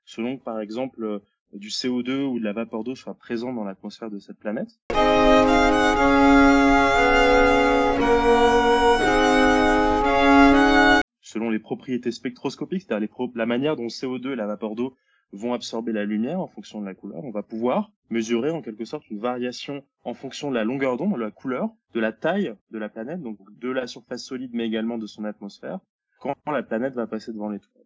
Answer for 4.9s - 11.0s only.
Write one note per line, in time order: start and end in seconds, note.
4.90 5.95 C4
4.90 5.96 D#4
4.90 7.95 G#4
4.90 5.45 D#5
5.47 5.71 F5
5.71 5.96 F#5
5.96 6.95 C#4
5.96 8.98 C#4
5.96 7.99 F5
6.95 7.97 B3
7.97 9.01 A#3
7.97 8.99 A#4
7.97 10.04 F#5
8.98 10.01 C4
8.98 10.00 D#4
8.98 11.02 G#4
10.01 11.02 C#4
10.01 10.51 C#4
10.01 10.54 F5
10.51 11.02 D#4
10.51 11.02 F#5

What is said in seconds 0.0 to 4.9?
Selon par exemple euh, du CO2 ou de la vapeur d'eau soit présent dans l'atmosphère de cette planète,